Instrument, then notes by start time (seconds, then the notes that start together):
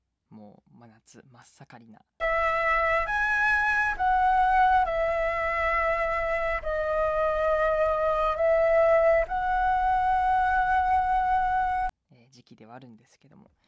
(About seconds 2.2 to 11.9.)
flute
2.20 E5
3.06 G#5
3.97 F#5
4.85 E5
6.62 D#5
8.36 E5
9.27 F#5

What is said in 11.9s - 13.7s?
えー、時期ではあるんですけども、